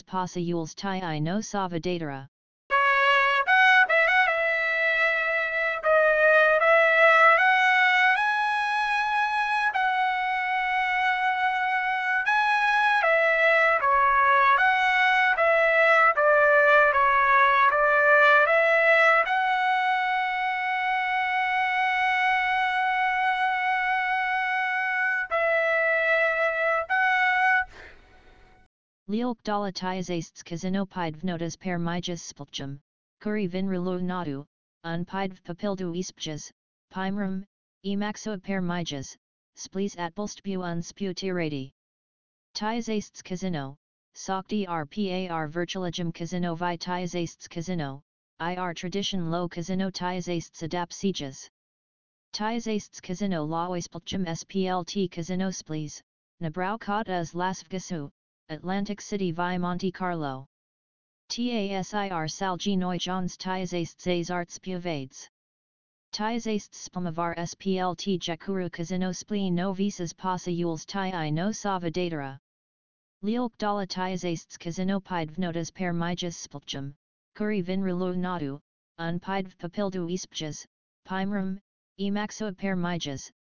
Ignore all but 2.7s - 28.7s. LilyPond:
\new Staff \with { instrumentName = "trumpet" } { \time 4/4 \tempo 4 = 77 cis''4 fis''8 e''16 fis''16 e''2 | dis''4 e''4 fis''4 gis''4~ | gis''4 fis''2.~ | fis''16 gis''4 e''4 cis''4 fis''8.~ |
fis''16 e''4 d''4 cis''4 d''8.~ | d''16 e''4 fis''2~ fis''8.~ | fis''1~ | fis''4 e''2 fis''4 | }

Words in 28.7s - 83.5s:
Lielk dala tizasts kazinopide vnotas per mijas spilchum, Kuri vinrulu nadu, unpidv papildu ispjas, pimrum, emaxo per mijas, splees atbolstbu unsputirati. Tizasts casino, Sokti RPAR virtualigum casino vi tizasts casino, IR tradition lo casino tizasts adap sieges. Tizasts casino lawispelchum SPLT casino splees, Nabrau Atlantic City via Monte Carlo. TASIR Salginoi Johns Tizasts Arts Puvades. Tizasts Spamavar SPLT Jakuru Casino Spleen no visas pasa yules ti i no savadatera. Lielk dala tizasts Casino Pidvnotas per mijas spilchum, Kuri vinrulu nadu, unpidv papildu ispjas, pimrum, emaxo per mijas,